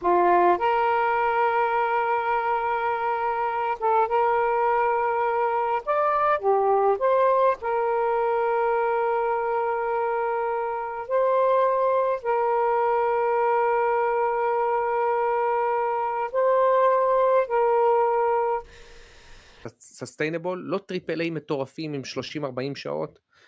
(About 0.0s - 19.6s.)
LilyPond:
\new Staff \with { instrumentName = "saxophone" } { \time 4/4 \tempo 4 = 103 f'4 ais'2.~ | ais'2~ ais'8 a'8 ais'4~ | ais'2 d''4 g'4 | c''4 ais'2.~ |
ais'2. c''4~ | c''4 ais'2.~ | ais'1 | c''2 ais'2 | }